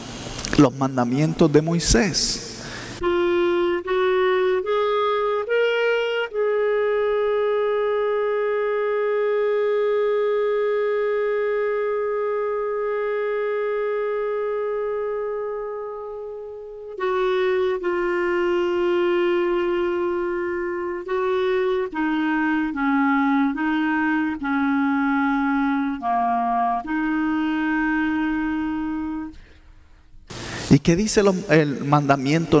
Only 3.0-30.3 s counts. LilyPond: \new Staff \with { instrumentName = "clarinet" } { \time 4/4 \tempo 4 = 73 f'4 fis'4 gis'4 ais'4 | gis'1~ | gis'1~ | gis'1~ |
gis'4 fis'4 f'2~ | f'2 fis'4 dis'4 | cis'4 dis'4 cis'2 | ais4 dis'2. | }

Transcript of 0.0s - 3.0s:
los mandamientos de Moisés.